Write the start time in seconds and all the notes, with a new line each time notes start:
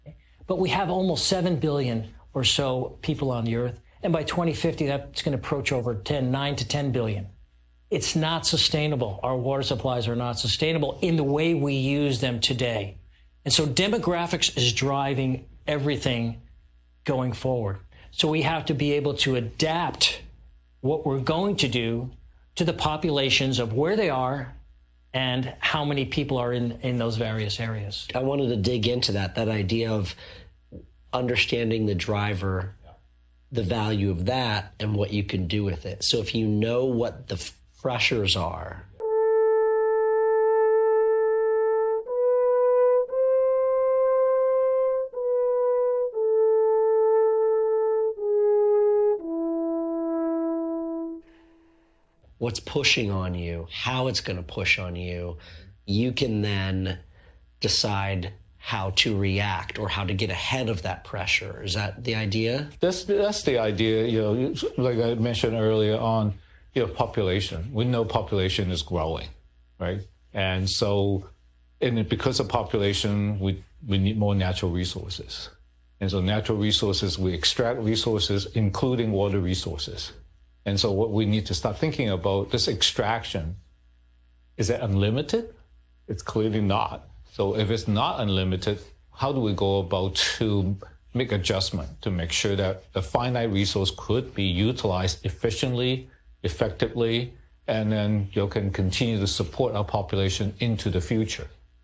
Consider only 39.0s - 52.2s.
39.00 A4
42.06 B4
43.08 C5
45.12 B4
46.13 A4
48.16 G#4
49.19 E4